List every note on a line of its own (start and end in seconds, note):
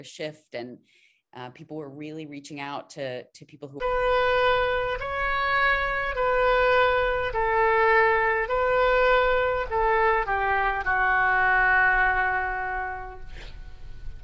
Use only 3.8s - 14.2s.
3.80 4.98 B4
4.99 6.15 C#5
6.15 7.32 B4
7.33 8.48 A4
8.48 9.66 B4
9.70 10.25 A4
10.25 10.84 G4
10.84 13.20 F#4